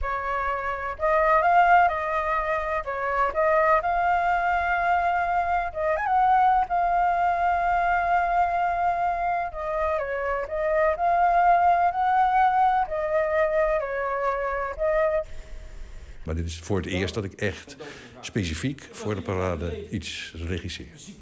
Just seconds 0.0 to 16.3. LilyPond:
\new Staff \with { instrumentName = "flute" } { \time 4/4 \tempo 4 = 126 cis''2 dis''4 f''4 | dis''2 cis''4 dis''4 | f''1 | dis''8 gis''16 fis''4~ fis''16 f''2~ |
f''1 | dis''4 cis''4 dis''4 f''4~ | f''4 fis''2 dis''4~ | dis''4 cis''2 dis''4 | }